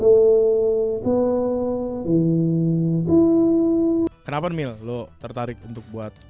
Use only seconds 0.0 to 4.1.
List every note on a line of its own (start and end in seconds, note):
0.00 1.02 A3
1.04 2.04 B3
2.04 3.06 E3
3.08 4.07 E4